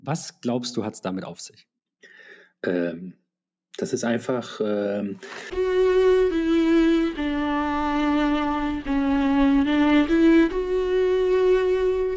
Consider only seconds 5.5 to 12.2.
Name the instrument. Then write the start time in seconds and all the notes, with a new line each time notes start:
viola
5.52 F#4
6.30 E4
7.16 D4
8.85 C#4
9.65 D4
10.08 E4
10.50 F#4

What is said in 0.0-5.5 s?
Was glaubst du, hat es damit auf sich? Ähm, das ist einfach, ähm,